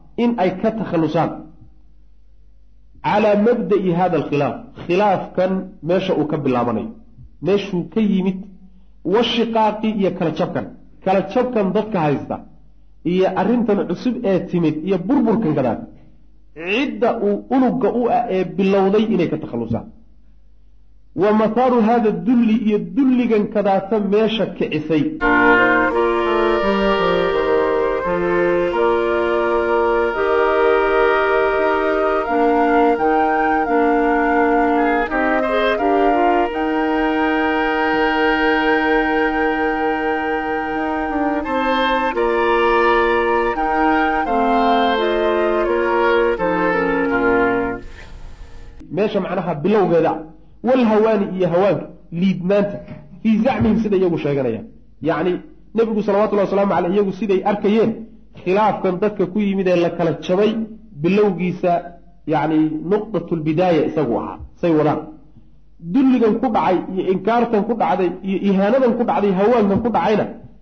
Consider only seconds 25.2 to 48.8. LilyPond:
<<
  \new Staff \with { instrumentName = "flute" } { \time 4/4 \tempo 4 = 85 ais'8 c''8 d''2 c''4~ | c''4 d''2 dis''4~ | dis''2 f''4 g''4 | f''2 dis''4 f''4 |
g''1~ | g''2. a''4 | ais''2 g''4 f''4 | dis''4 cis''4 c''8 ais'4. | }
  \new Staff \with { instrumentName = "oboe" } { \time 4/4 f'4 ais'2. | a'4 ais'2.~ | ais'1~ | ais'4. gis'8 g'8 c''8 ais'4~ |
ais'1~ | ais'2. c''4 | d''2 ais'4 c''4~ | c''4 ais'4 a'4 f'4 | }
  \new Staff \with { instrumentName = "clarinet" } { \time 4/4 d'8 dis'8 f'4 g'2 | f'2. g'4~ | g'2 d'4 dis'4 | d'2 dis'8 gis'8 g'8 f'8 |
dis'1~ | dis'1 | f'2 dis'4 c'4 | f'2 dis'8 cis'4. | }
  \new Staff \with { instrumentName = "bassoon" } { \time 4/4 ais,4 ais8 a8 g8 f8 dis4 | f4 ais2 dis4~ | dis4 dis'4 ais4 dis4 | ais2 c'4 d'4 |
dis'2 dis2~ | dis2 dis'8 d'8 c'4 | ais2 dis'4 a4~ | a4 ais4 f4 ais,4 | }
>>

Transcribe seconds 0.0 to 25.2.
in ay ka takhallusaan calaa mabda'i hada alkhilaaf khilaafkan meesha uu ka bilaabanayo meeshuu ka yimid washiqaaqi iyo kala jabkan. Kala jabkan dadka haysta iyo arrintan cusub ee timid iyo burburkan kadaan cidda uu unugga u ah ee bilowday inay ka takhallusaan wa mathaaru hada dulli iyo dulligan kadaata meesha kicisay.